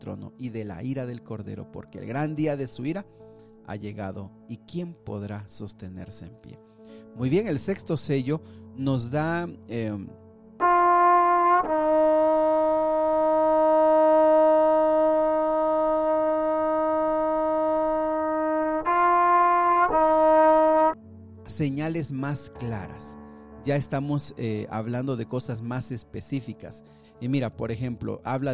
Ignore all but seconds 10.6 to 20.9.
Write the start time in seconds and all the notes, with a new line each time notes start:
10.60 F4
11.64 D#4
18.85 F4
19.91 D#4